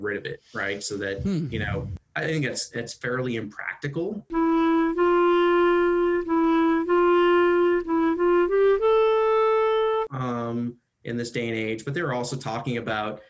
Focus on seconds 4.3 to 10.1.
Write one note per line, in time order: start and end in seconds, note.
4.30 4.95 E4
4.95 6.24 F4
6.24 6.85 E4
6.85 7.82 F4
7.84 8.16 E4
8.16 8.48 F4
8.48 8.79 G4
8.79 10.07 A4